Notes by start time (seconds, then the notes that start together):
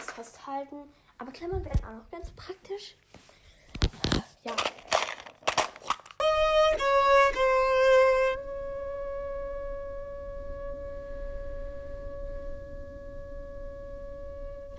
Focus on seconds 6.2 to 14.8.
6.20 D#5
6.78 C#5
7.34 C5
8.35 C#5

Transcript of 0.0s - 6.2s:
das festhalten. Aber Klammern werden auch noch ganz praktisch. Ja,